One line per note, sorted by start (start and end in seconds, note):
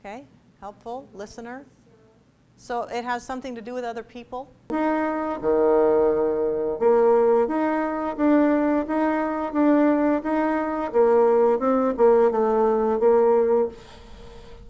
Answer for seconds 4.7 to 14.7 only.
4.70 5.39 D#4
5.41 6.78 D#3
6.78 7.47 A#3
7.47 8.16 D#4
8.16 8.85 D4
8.87 9.52 D#4
9.52 10.21 D4
10.23 10.92 D#4
10.92 11.59 A#3
11.59 11.93 C4
11.97 12.31 A#3
12.31 12.99 A3
12.99 13.68 A#3